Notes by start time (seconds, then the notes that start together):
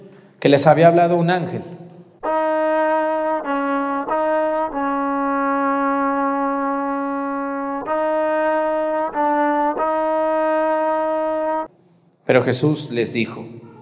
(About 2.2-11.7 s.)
2.24 D#4
3.44 C#4
4.09 D#4
4.71 C#4
7.86 D#4
9.13 D4
9.78 D#4